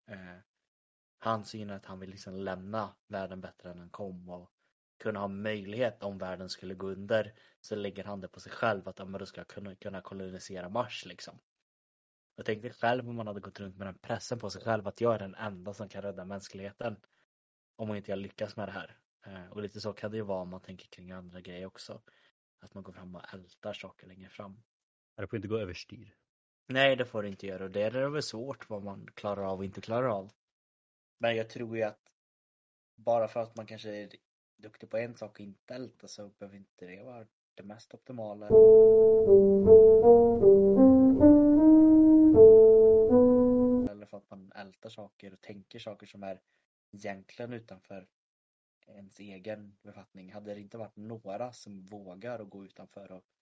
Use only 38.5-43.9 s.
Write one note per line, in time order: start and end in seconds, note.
38.50 39.26 A3
39.26 39.64 G3
39.65 40.02 A3
40.02 40.41 A#3
40.41 40.76 G3
40.76 41.14 C4
41.20 41.56 D4
41.56 42.33 D#4
42.34 43.09 A3
43.09 43.86 B3